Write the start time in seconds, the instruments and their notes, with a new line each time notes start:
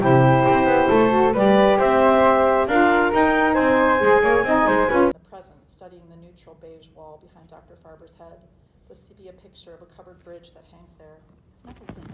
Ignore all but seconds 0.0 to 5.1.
0.00 double bass C3, saxophone E4, flute G4, clarinet C5
0.48 double bass C4
0.65 double bass B3
0.89 double bass A3, flute A4
1.10 saxophone F#4
1.32 double bass G3, saxophone G4, flute B4, clarinet D5
1.78 double bass C4, flute C5, clarinet E5
2.67 double bass D4, saxophone F4, flute A#4, clarinet F5
3.12 saxophone D#4, double bass D#4, clarinet G5
3.53 double bass C4, flute C5, clarinet G#5
3.99 double bass G#3, saxophone G#4
4.22 double bass A#3, flute C#5
4.43 double bass C4, saxophone D#4, flute D#5
4.67 double bass G#3, flute C5
4.89 double bass C#4, saxophone F4, flute B4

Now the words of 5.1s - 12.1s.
the present, studying the neutral beige wall behind Dr. Farber's head, the sepia picture of a covered bridge that hangs there. I've never really